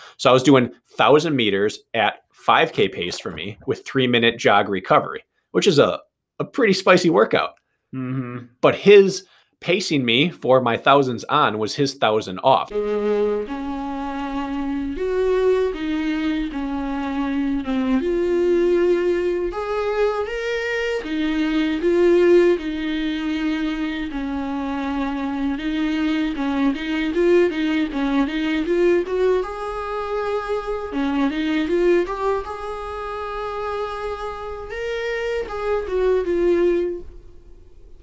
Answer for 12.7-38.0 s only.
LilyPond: \new Staff \with { instrumentName = "viola" } { \time 4/4 \tempo 4 = 79 gis4 cis'2 fis'4 | dis'4 cis'4. c'8 f'4~ | f'4 gis'4 ais'4 dis'4 | f'4 dis'2 cis'4~ |
cis'4 dis'4 cis'8 dis'8 f'8 dis'8 | cis'8 dis'8 f'8 fis'8 gis'2 | cis'8 dis'8 f'8 g'8 gis'2~ | gis'4 ais'4 gis'8 fis'8 f'4 | }